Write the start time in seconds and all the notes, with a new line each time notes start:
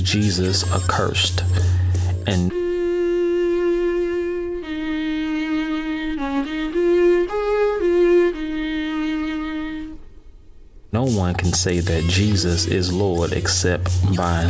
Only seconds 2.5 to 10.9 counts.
2.50 F4
4.62 D#4
6.18 C#4
6.45 D#4
6.73 F4
7.29 G#4
7.80 F4
8.33 D#4